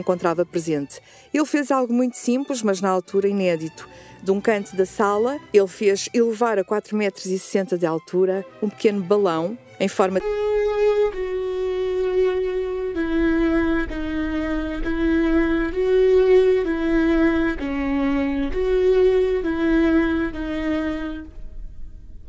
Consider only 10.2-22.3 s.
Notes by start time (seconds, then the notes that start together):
10.20 G#4
11.13 F#4
12.95 E4
13.89 D#4
14.83 E4
15.72 F#4
16.64 E4
17.59 C#4
18.52 F#4
19.43 E4
20.32 D#4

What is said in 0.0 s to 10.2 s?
encontrava presente. Ele fez algo muito simples, mas na altura inédito. De um canto da sala, ele fez elevar a 4,60 metros de altura um pequeno balão em forma